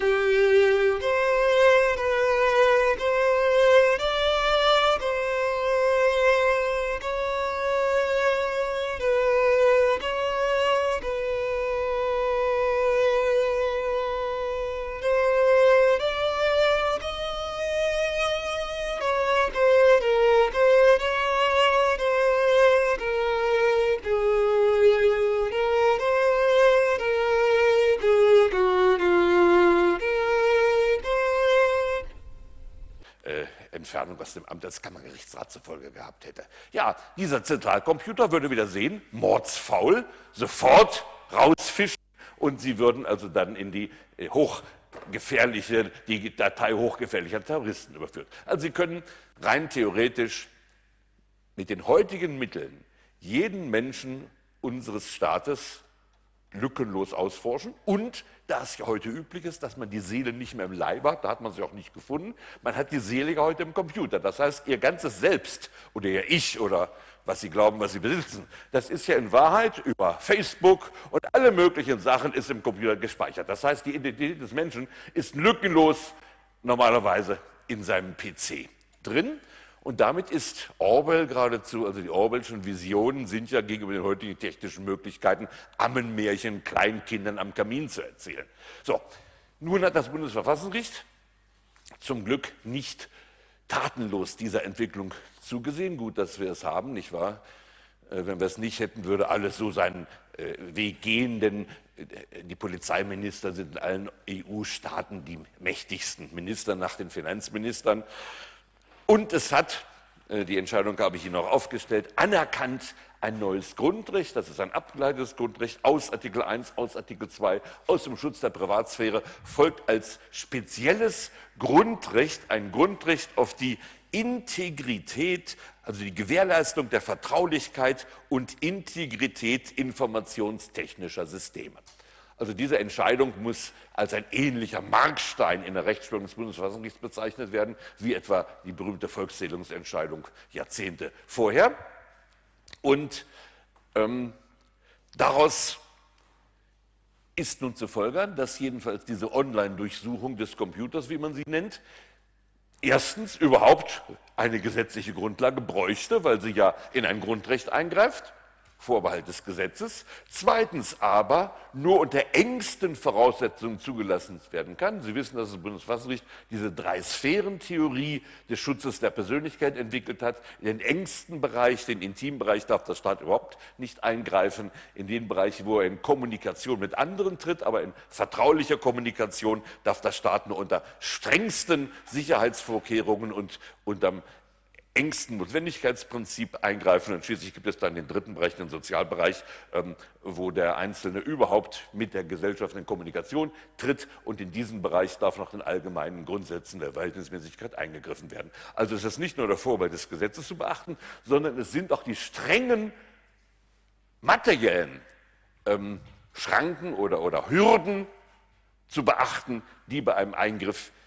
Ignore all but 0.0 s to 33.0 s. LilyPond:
\new Staff \with { instrumentName = "violin" } { \time 4/4 \tempo 4 = 60 g'4 c''4 b'4 c''4 | d''4 c''2 cis''4~ | cis''4 b'4 cis''4 b'4~ | b'2. c''4 |
d''4 dis''2 cis''8 c''8 | ais'8 c''8 cis''4 c''4 ais'4 | gis'4. ais'8 c''4 ais'4 | gis'8 fis'8 f'4 ais'4 c''4 | }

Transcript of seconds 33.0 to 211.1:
äh, Entfernung aus dem Amt als Kammergerichtsrat zur Folge gehabt hätte. Ja, dieser Zentralcomputer würde wieder sehen, mordsfaul, sofort rausfischen und sie würden also dann in die äh, hochgefährliche, die Datei hochgefährlicher Terroristen überführt. Also sie können rein theoretisch mit den heutigen Mitteln jeden Menschen unseres Staates lückenlos ausforschen. Und da es ja heute üblich ist, dass man die Seele nicht mehr im Leib hat, da hat man sie auch nicht gefunden, man hat die Seele ja heute im Computer. Das heißt, ihr ganzes Selbst oder ihr Ich oder was sie glauben, was sie besitzen, das ist ja in Wahrheit über Facebook und alle möglichen Sachen ist im Computer gespeichert. Das heißt, die Identität des Menschen ist lückenlos normalerweise in seinem PC drin. Und damit ist Orwell geradezu, also die Orwellschen Visionen sind ja gegenüber den heutigen technischen Möglichkeiten, Ammenmärchen Kleinkindern am Kamin zu erzählen. So, nun hat das Bundesverfassungsgericht zum Glück nicht tatenlos dieser Entwicklung zugesehen. Gut, dass wir es haben, nicht wahr? Äh, wenn wir es nicht hätten, würde alles so seinen äh, Weg gehen, denn äh, die Polizeiminister sind in allen EU-Staaten die mächtigsten Minister nach den Finanzministern. Und es hat, äh, die Entscheidung habe ich Ihnen auch aufgestellt, anerkannt ein neues Grundrecht, das ist ein abgeleitetes Grundrecht aus Artikel 1, aus Artikel 2, aus dem Schutz der Privatsphäre, folgt als spezielles Grundrecht, ein Grundrecht auf die Integrität, also die Gewährleistung der Vertraulichkeit und Integrität informationstechnischer Systeme. Also diese Entscheidung muss als ein ähnlicher Markstein in der Rechtsprechung des Bundesverfassungsgerichts bezeichnet werden, wie etwa die berühmte Volkszählungsentscheidung Jahrzehnte vorher. Und ähm, daraus ist nun zu folgern, dass jedenfalls diese Online-Durchsuchung des Computers, wie man sie nennt, erstens überhaupt eine gesetzliche Grundlage bräuchte, weil sie ja in ein Grundrecht eingreift. Vorbehalt des Gesetzes. Zweitens aber nur unter engsten Voraussetzungen zugelassen werden kann. Sie wissen, dass das Bundesverfassungsgericht diese Drei-Sphären-Theorie des Schutzes der Persönlichkeit entwickelt hat. In den engsten Bereich, den Intimbereich, darf der Staat überhaupt nicht eingreifen. In den Bereich, wo er in Kommunikation mit anderen tritt, aber in vertraulicher Kommunikation darf der Staat nur unter strengsten Sicherheitsvorkehrungen und unterm engsten Notwendigkeitsprinzip eingreifen. Und schließlich gibt es dann den dritten Bereich, den Sozialbereich, ähm, wo der Einzelne überhaupt mit der Gesellschaft in Kommunikation tritt. Und in diesem Bereich darf nach den allgemeinen Grundsätzen der Verhältnismäßigkeit eingegriffen werden. Also ist es nicht nur der Vorbehalt des Gesetzes zu beachten, sondern es sind auch die strengen materiellen ähm, Schranken oder, oder Hürden zu beachten, die bei einem Eingriff